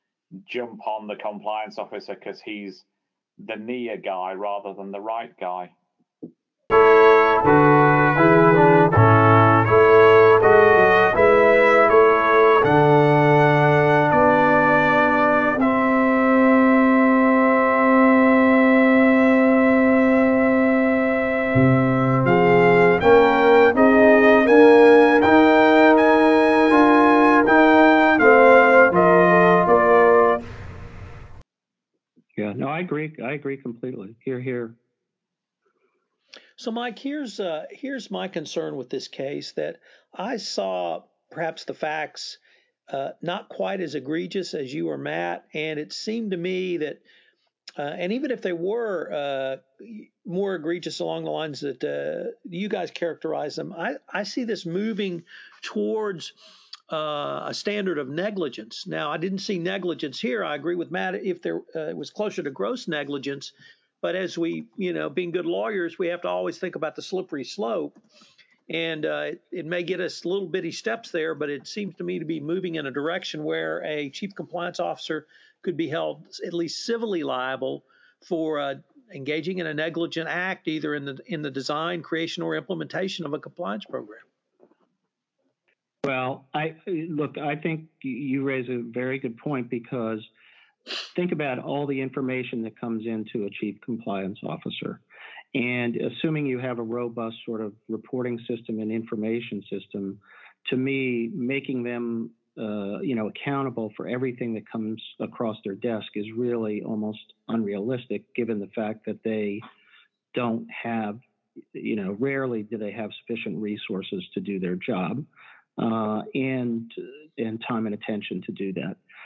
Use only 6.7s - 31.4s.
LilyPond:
<<
  \new Staff \with { instrumentName = "trumpet" } { \time 4/4 \tempo 4 = 81 cis''4 b'2 a'4 | cis''4 dis''4 e''4 cis''4 | fis''2 d''2 | e''1~ |
e''1~ | e''4 f''4 g''4 dis''4 | gis''4 g''4 gis''2 | g''4 f''4 dis''4 d''4 | }
  \new Staff \with { instrumentName = "horn" } { \time 4/4 a'2 gis'4 e'4 | a'2 b'4 a'4~ | a'2 g'2~ | g'1~ |
g'1~ | g'4 gis'4 ais'4 gis'4 | ais'1~ | ais'4 c''4 ais'8 a'8 ais'4 | }
  \new Staff \with { instrumentName = "trombone" } { \time 4/4 e'4 fis'4 e'8 d'8 cis'4 | e'4 fis'4 e'2 | d'1 | c'1~ |
c'1~ | c'2 cis'4 dis'4 | ais4 dis'2 f'4 | dis'4 c'4 f'2 | }
  \new Staff \with { instrumentName = "tuba" } { \time 4/4 a4 d4 e4 a,4 | a4 gis8 fis8 gis4 a4 | d2 b2 | c'1~ |
c'1 | c4 f4 ais4 c'4 | d'4 dis'2 d'4 | dis'4 a4 f4 ais4 | }
>>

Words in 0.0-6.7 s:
jump on the compliance officer because he's the near guy rather than the right guy.